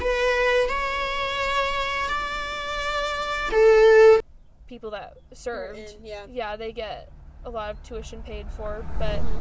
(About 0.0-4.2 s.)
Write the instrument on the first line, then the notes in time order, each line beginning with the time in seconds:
viola
0.00 B4
0.68 C#5
2.09 D5
3.51 A4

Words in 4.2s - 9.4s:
people that served, in, yeah. yeah, they get a lot of tuition paid for, but